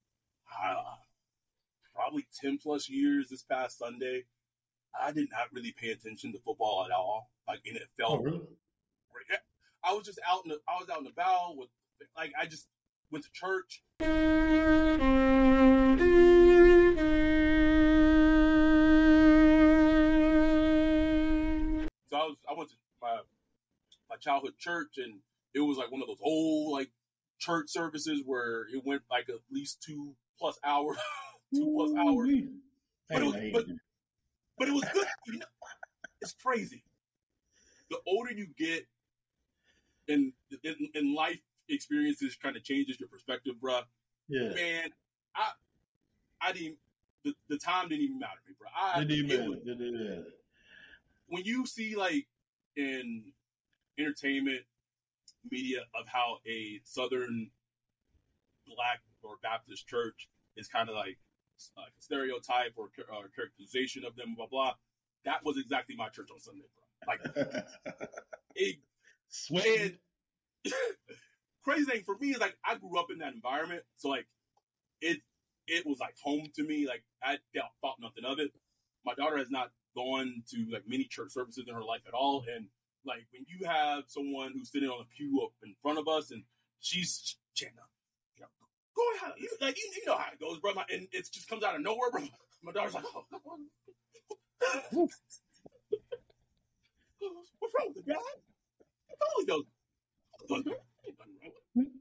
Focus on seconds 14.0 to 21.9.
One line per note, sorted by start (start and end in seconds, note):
14.00 14.98 D#4
14.98 15.97 C4
15.98 16.95 F4
16.95 21.87 D#4